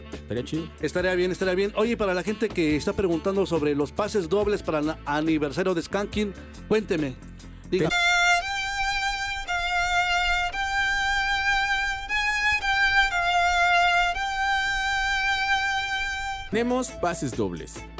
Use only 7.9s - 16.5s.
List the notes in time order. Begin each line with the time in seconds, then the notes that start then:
7.90 F5
8.41 G5
9.47 F5
10.52 G5
12.08 G#5
12.61 G5
13.10 F5
14.14 G5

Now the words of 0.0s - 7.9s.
Estaría chido. Estaría bien, estaría bien. Oye, para la gente que está preguntando sobre los pases dobles para el aniversario de Skanking, cuénteme. Dígame.